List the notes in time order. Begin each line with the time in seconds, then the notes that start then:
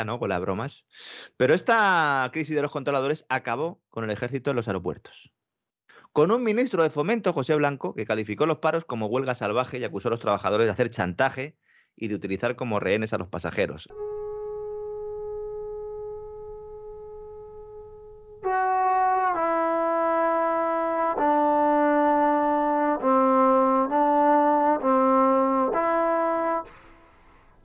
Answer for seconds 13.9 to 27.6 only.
13.90 G#4
18.43 F#4
19.35 E4
21.18 D4
23.01 C4
23.89 D4
24.80 C4
25.73 E4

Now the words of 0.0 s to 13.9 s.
¿no? Con las bromas. Pero esta crisis de los controladores acabó con el ejército en los aeropuertos con un ministro de Fomento, José Blanco, que calificó los paros como huelga salvaje y acusó a los trabajadores de hacer chantaje y de utilizar como rehenes a los pasajeros.